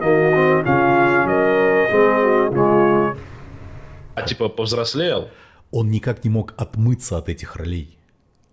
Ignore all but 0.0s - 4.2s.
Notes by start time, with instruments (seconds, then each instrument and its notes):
0.00 tuba D#3, trombone A#3, horn F#4, trumpet D#5
0.34 trombone C4
0.63 tuba C#3, trombone C#4, horn F4, trumpet F5
1.24 tuba F#3, horn A#4, trumpet D#5
1.89 tuba G#3, trombone C4, horn G#4
2.22 horn F#4
2.50 tuba C#3, trombone G#3, horn F4, trumpet C#5